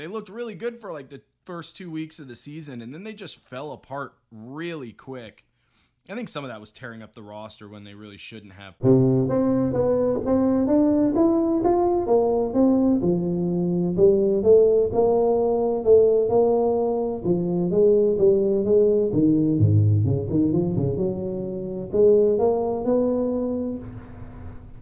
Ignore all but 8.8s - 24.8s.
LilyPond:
\new Staff \with { instrumentName = "tuba" } { \time 4/4 \tempo 4 = 128 c4 c'4 b4 c'4 | d'4 e'4 f'4 ais4 | c'4 f2 g4 | a4 ais2 a4 |
ais2 f4 gis4 | g4 gis4 dis4 gis,4 | cis8 dis8 f8 cis8 fis2 | gis4 ais4 b2 | }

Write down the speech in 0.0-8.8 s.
They looked really good for like the first two weeks of the season, and then they just fell apart really quick. I think some of that was tearing up the roster when they really shouldn't have,